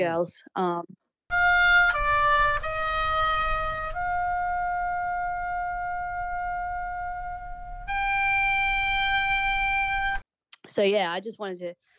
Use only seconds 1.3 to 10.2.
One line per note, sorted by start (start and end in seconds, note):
1.30 1.93 F5
1.93 2.59 D5
2.62 3.94 D#5
3.94 7.87 F5
7.87 10.17 G5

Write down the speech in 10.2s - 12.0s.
so yeah, I just wanted to